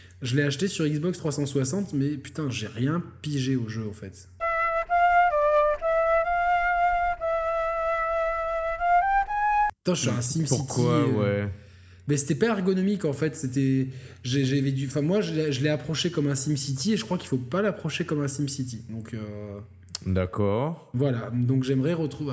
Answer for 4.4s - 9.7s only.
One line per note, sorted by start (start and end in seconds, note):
4.40 4.85 E5
4.88 5.30 F5
5.30 5.76 D5
5.81 6.24 E5
6.24 7.16 F5
7.19 8.78 E5
8.78 9.01 F5
9.01 9.24 G5
9.27 9.70 G#5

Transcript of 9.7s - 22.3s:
Putain, je suis un SimCity. Pourquoi euh, Ouais. Mais c'était pas ergonomique en fait. C'était, j'ai- j'avais dû. Enfin, moi, je l'ai je l'ai approché comme un SimCity et je crois qu'il faut pas l'approcher comme un SimCity. Donc. euh, D'accord. voilà, donc j'aimerais retrouver.